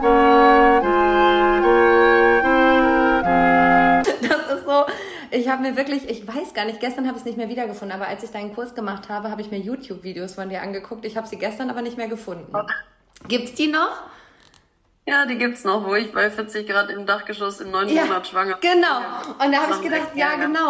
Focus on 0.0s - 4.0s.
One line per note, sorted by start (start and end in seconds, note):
0.00 0.82 A#3
0.00 0.81 C#4
0.00 0.81 C#5
0.00 0.80 F#5
0.80 1.62 G#3
0.80 2.40 F4
0.80 1.62 C5
0.80 1.60 G#5
1.60 2.42 A#3
1.60 2.43 C#5
1.60 3.21 G5
2.40 3.23 C4
2.40 3.21 E4
2.40 2.82 C5
2.82 3.23 A#4
3.21 4.04 F3
3.21 4.04 C4
3.21 4.04 G#4
3.21 4.02 F5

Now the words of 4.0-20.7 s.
das ist so, ich habe mir wirklich, ich weiß gar nicht, gestern habe ich es nicht mehr wiedergefunden, aber als ich deinen Kurs gemacht habe, habe ich mir YouTube-Videos von dir angeguckt. Ich habe sie gestern aber nicht mehr gefunden. Gibt's die noch? Ja, die gibt's noch, wo ich bei 40 Grad im Dachgeschoss im neunten ja, Monat schwanger Genau. Und da habe ich gedacht, ja, genau.